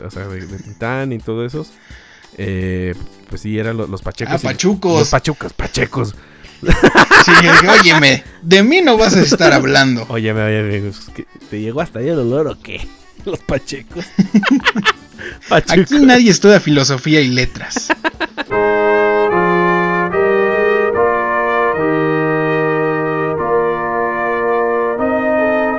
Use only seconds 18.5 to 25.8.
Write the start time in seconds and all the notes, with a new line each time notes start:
18.50 G#3 D#4 G#4 C5
19.29 F3 F4 D5
20.10 G3 G4 A#4 D#5
20.53 G#3
20.93 A#3 F4 D5
21.73 D#3 G4 D#5
23.37 A#3 F4 D5
24.97 C4 D#4 D#5
25.38 A4